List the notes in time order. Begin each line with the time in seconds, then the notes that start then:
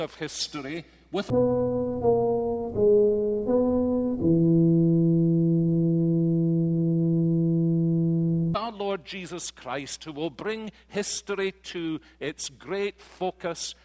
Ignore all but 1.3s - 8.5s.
1.30 B3
2.01 A#3
2.75 G#3
3.46 B3
4.20 E3